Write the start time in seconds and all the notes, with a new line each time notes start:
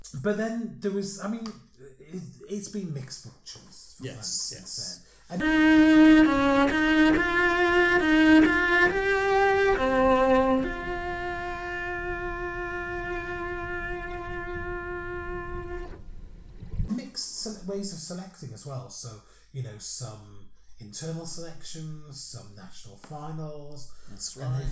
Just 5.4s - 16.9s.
5.40 D#4
6.25 C#4
6.70 D#4
7.16 F4
8.00 D#4
8.45 F4
8.89 G4
9.77 C4
10.63 F4